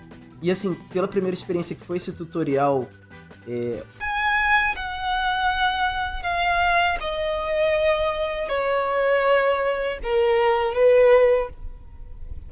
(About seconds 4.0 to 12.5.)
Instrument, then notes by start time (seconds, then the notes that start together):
violin
4.00 G#5
4.76 F#5
6.23 F5
7.00 D#5
8.49 C#5
10.03 A#4
10.74 B4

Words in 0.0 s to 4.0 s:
E assim, pela primeira experiência que foi esse tutorial é,